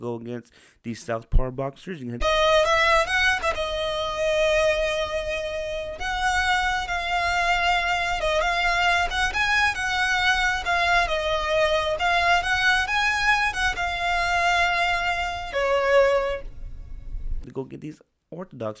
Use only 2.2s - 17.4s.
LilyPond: \new Staff \with { instrumentName = "violin" } { \time 4/4 \tempo 4 = 135 dis''4 e''4 fis''8. e''16 dis''4~ | dis''1~ | dis''8 fis''2 f''4.~ | f''4. dis''8 f''4. fis''8 |
gis''4 fis''2 f''4 | dis''2 f''4 fis''4 | gis''4. fis''8 f''2~ | f''2 cis''2 | }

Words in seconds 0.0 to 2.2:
go against these southpaw boxers, you're going